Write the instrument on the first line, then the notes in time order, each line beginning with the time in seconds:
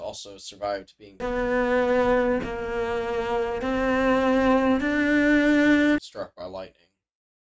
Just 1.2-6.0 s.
cello
1.20 B3
2.43 A#3
3.61 C4
4.80 D4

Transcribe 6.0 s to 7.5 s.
struck by lightning.